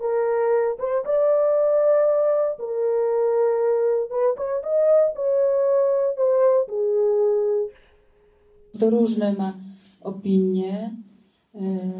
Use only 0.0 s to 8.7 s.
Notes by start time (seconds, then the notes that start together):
0.00 A#4
0.79 C5
1.04 D5
2.59 A#4
4.10 B4
4.36 C#5
4.63 D#5
5.15 C#5
6.16 C5
6.68 G#4